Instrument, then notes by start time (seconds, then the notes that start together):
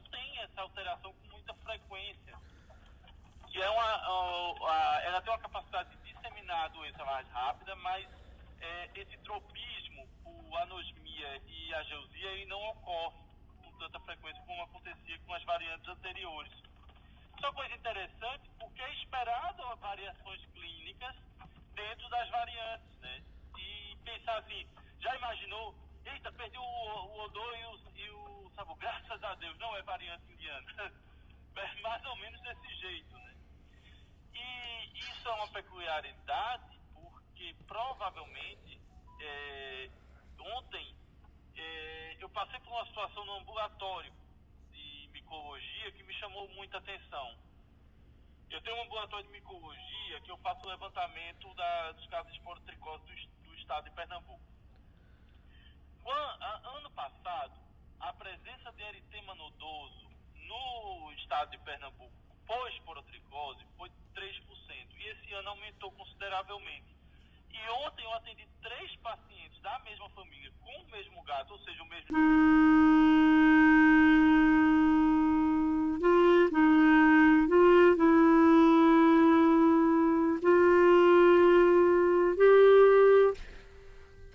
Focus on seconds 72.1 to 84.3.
clarinet
72.10 D#4
76.00 F4
76.50 D#4
77.47 F4
77.96 E4
80.42 F4
82.36 G4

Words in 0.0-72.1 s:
tem essa alteração com muita frequência. Que é uma, ela tem uma capacidade de disseminar a doença mais rápida, mas é, esse tropismo, o anosmia e a geusia, ele não ocorre com tanta frequência como acontecia com as variantes anteriores. Isso uma coisa interessante porque é esperado variações clínicas dentro das variantes, né? E pensar assim, já imaginou Eita, perdi o, o odor e o, e o, sabor. Graças a Deus, não é variante indiana. É mais ou menos desse jeito, né? E isso é uma peculiaridade porque provavelmente é, ontem é, eu passei por uma situação no ambulatório micologia que me chamou muita atenção. Eu tenho um ambulatório de micologia que eu faço levantamento da, dos casos de esporotricose do, do estado de Pernambuco. Ano passado, a presença de eritema nodoso no estado de Pernambuco pós-porotricose foi 3%. E esse ano aumentou consideravelmente. E ontem eu atendi três pacientes da mesma família com o mesmo gato, ou seja, o mesmo